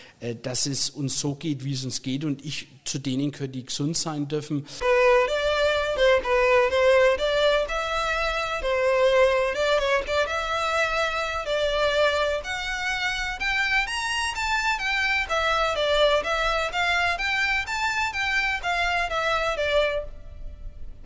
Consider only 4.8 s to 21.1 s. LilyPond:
\new Staff \with { instrumentName = "violin" } { \time 4/4 \tempo 4 = 126 b'4 d''4. c''8 b'4 | c''4 d''4 e''2 | c''2 d''8 cis''8 d''8 e''8~ | e''2 d''2 |
fis''2 g''4 ais''4 | a''4 g''4 e''4 d''4 | e''4 f''4 g''4 a''4 | g''4 f''4 e''4 d''4 | }